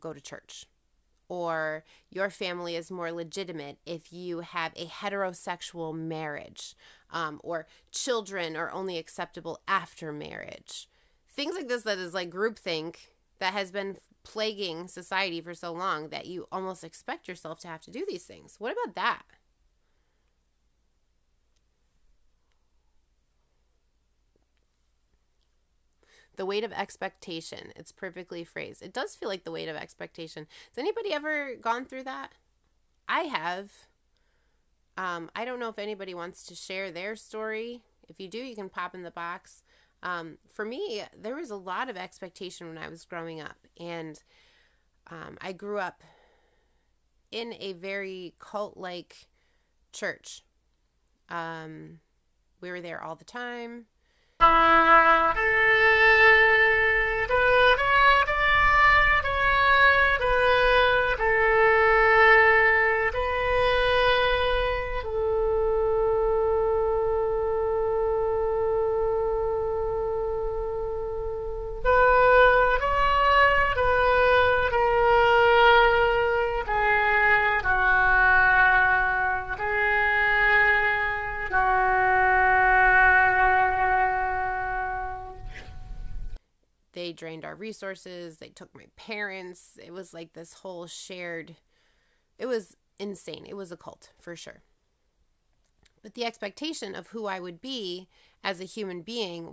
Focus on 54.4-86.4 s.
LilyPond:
\new Staff \with { instrumentName = "oboe" } { \time 4/4 \tempo 4 = 62 e'4 a'2 b'8 cis''8 | d''4 cis''4 b'4 a'4~ | a'4 b'2 a'4~ | a'1~ |
a'2 b'4 cis''4 | b'4 ais'2 gis'4 | fis'2 gis'2 | fis'1 | }